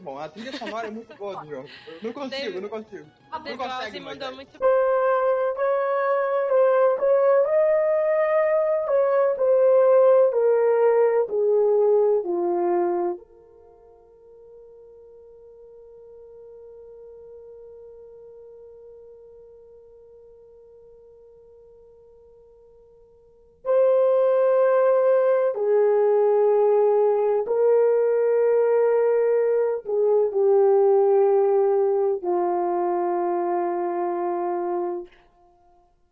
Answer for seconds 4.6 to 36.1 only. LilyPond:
\new Staff \with { instrumentName = "horn" } { \time 4/4 \tempo 4 = 63 c''4 cis''4 c''8 cis''8 dis''4~ | dis''8 cis''8 c''4 ais'4 gis'4 | f'4 ais'2.~ | ais'1~ |
ais'1 | c''2 gis'2 | ais'2~ ais'8 gis'8 g'4~ | g'4 f'2. | }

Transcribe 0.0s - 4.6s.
bom. A trilha sonora é muito boa do jogo. Eu não consigo, Dave- não consigo. O Não Dave mandou muito